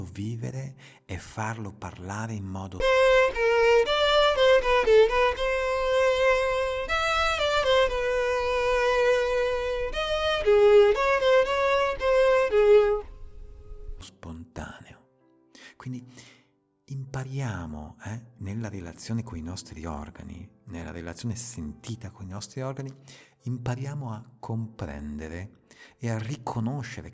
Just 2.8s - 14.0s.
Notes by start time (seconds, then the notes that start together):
2.80 C5
3.34 A#4
3.86 D5
4.36 C5
4.61 B4
4.85 A4
5.09 B4
5.36 C5
6.88 E5
7.39 D5
7.64 C5
7.88 B4
9.92 D#5
10.44 G#4
10.94 C#5
11.20 C5
11.45 C#5
11.99 C5
12.50 G#4